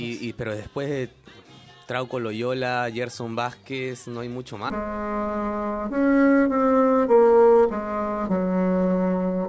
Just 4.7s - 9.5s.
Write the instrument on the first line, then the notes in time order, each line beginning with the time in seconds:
bassoon
4.70 G#3
5.89 C#4
6.49 C4
7.07 A#3
7.70 G#3
8.28 F#3